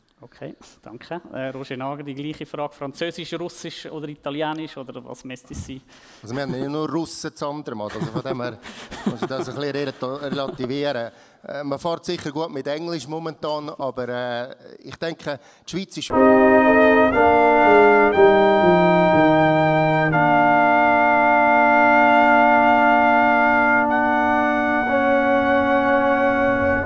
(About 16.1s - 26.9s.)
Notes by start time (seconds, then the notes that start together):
16.10 C4 D#4 G4 D#5
16.65 A4
17.09 A#3 D4 A#4 F5
17.64 G#3
18.12 G3 D#4 G5
18.61 F3
19.13 D#3
20.11 A#3 D4 F5
23.89 F#5
24.87 C#4 C#5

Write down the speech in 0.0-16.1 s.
Okay, danke. Äh, Roger Nager, die gleiche Frage. Französisch, Russisch oder Italienisch oder was müsste es sein? Also wir haben nicht nur Russen zu anderem, also von dem her muss ich das ein bisschen relativieren. Äh, man fährt sicher gut mit Englisch momentan, aber äh, ich denke, die Schweiz ist